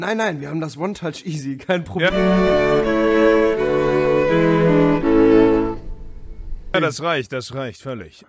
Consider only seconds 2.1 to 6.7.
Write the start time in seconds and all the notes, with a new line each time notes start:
2.10 F#3 A3 F#4 D5
2.50 D3
2.83 A3 E4 C#5
3.55 D3 F#4 B4
4.27 E3 G#3 E4
4.65 D4
5.00 A2 E3 C#4 A4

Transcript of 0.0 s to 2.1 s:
Nein, nein, wir haben das One Touch Easy, kein Problem.